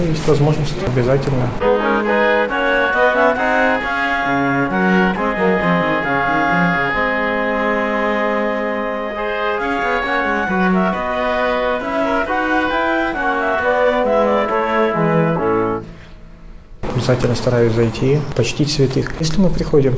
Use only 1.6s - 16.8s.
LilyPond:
<<
  \new Staff \with { instrumentName = "clarinet" } { \time 4/4 \tempo 4 = 135 gis'8 ais'8 b'4 cis''4 dis''8 e''8 | fis''4 f''2 fis''4 | dis''2 f''2 | dis''1~ |
dis''2 f''4 fis''4~ | fis''8 e''8 dis''2 e''4 | fis''4 g''4 fis''8 e''8 d''4 | e''8 d''8 cis''4 b'4 a'4 | }
  \new Staff \with { instrumentName = "oboe" } { \time 4/4 dis'4 gis'4 fis'2 | gis'2. ais'4 | gis'1~ | gis'1~ |
gis'4 c''4 cis''2 | b'8 ais'8 b'2~ b'8 ais'8 | b'2 fis'2 | e'1 | }
  \new Staff \with { instrumentName = "trombone" } { \time 4/4 b8 cis'8 dis'4 cis'4 b8 cis'8 | dis'4 cis'2. | c'8 ais8 c'4 cis'2 | c'1~ |
c'4 gis'2 cis'4 | fis'2. e'4 | fis'4 e'4 cis'4 b4~ | b4 a4 gis4 cis'4 | }
  \new Staff \with { instrumentName = "cello" } { \time 4/4 gis2 ais4 b4 | c'4 cis'4 cis4 fis4 | gis8 fis8 f8 dis8 cis8 dis8 f8 cis8 | gis1~ |
gis2 cis'8 b8 ais8 gis8 | fis4 b2 cis'4 | dis'4 e'4 ais4 b4 | gis4 a4 e4 a,4 | }
>>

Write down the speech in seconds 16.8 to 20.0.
обязательно стараюсь зайти, почтить святых. Если мы приходим